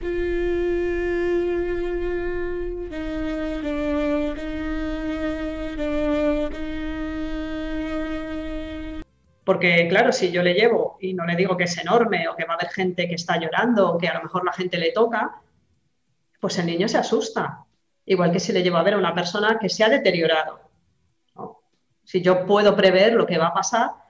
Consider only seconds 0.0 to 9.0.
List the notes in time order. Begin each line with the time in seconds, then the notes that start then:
0.02 F4
2.90 D#4
3.62 D4
4.36 D#4
5.77 D4
6.52 D#4